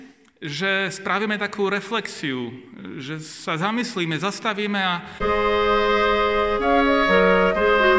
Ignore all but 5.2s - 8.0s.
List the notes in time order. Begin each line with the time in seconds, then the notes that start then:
5.20 G#3 G#4 C5 D#5
6.59 C#4 C#5 F5
6.84 D#5
7.07 F#3 A#4
7.54 G#3 G#4 C5
7.79 F#4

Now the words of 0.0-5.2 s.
že spravíme takú reflexiu, že sa zamyslíme, zastavíme a,